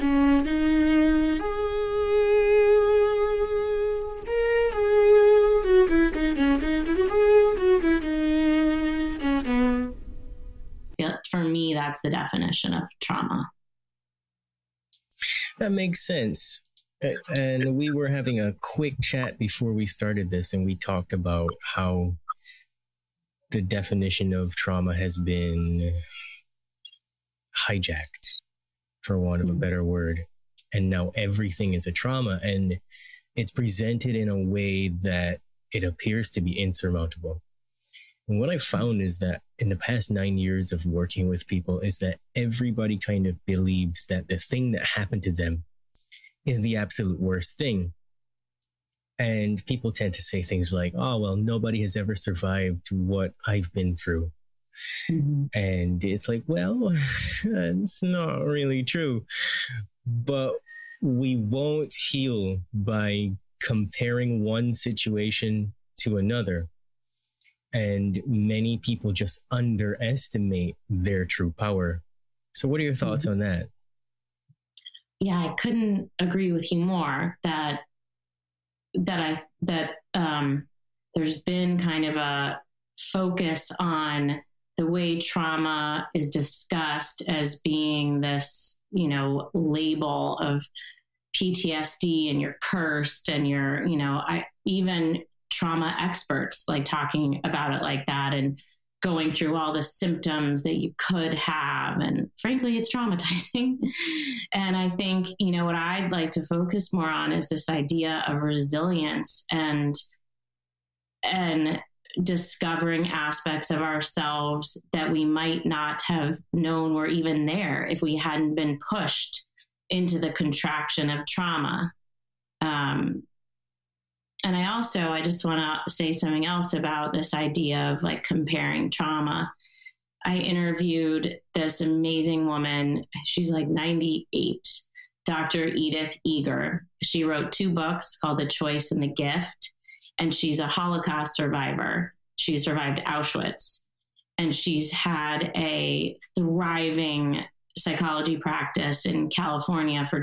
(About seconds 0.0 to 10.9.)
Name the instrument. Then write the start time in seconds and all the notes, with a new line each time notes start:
viola
0.00 C#4
0.45 D#4
1.39 G#4
4.26 A#4
4.72 G#4
5.63 F#4
5.88 E4
6.14 D#4
6.36 C#4
6.61 D#4
6.86 E4
6.95 F#4
7.08 G#4
7.57 F#4
7.81 E4
8.01 D#4
9.20 C#4
9.44 B3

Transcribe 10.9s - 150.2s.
feel for me that's the definition of trauma that makes sense and we were having a quick chat before we started this and we talked about how the definition of trauma has been hijacked for want of a hmm. better word and now everything is a trauma and it's presented in a way that it appears to be insurmountable. And what I found is that in the past nine years of working with people is that everybody kind of believes that the thing that happened to them is the absolute worst thing. And people tend to say things like, oh, well, nobody has ever survived what I've been through. Mm-hmm. And it's like, well, that's not really true. But we won't heal by comparing one situation to another. And many people just underestimate their true power. So, what are your thoughts mm-hmm. on that? Yeah, I couldn't agree with you more that that I that um, there's been kind of a focus on the way trauma is discussed as being this, you know, label of PTSD and you're cursed and you're, you know, I even trauma experts like talking about it like that and going through all the symptoms that you could have and frankly it's traumatizing and i think you know what i'd like to focus more on is this idea of resilience and and discovering aspects of ourselves that we might not have known were even there if we hadn't been pushed into the contraction of trauma. Um, and I also, I just want to say something else about this idea of like comparing trauma. I interviewed this amazing woman. She's like 98, Dr. Edith Eger. She wrote two books called The Choice and the Gift and she's a Holocaust survivor. She survived Auschwitz, and she's had a thriving psychology practice in California for